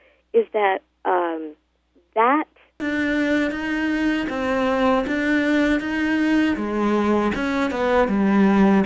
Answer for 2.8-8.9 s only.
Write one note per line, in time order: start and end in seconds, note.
2.80 3.50 D4
3.50 4.26 D#4
4.29 5.05 C4
5.06 5.80 D4
5.80 6.56 D#4
6.56 7.32 G#3
7.34 7.71 C#4
7.71 8.08 B3
8.08 8.84 G3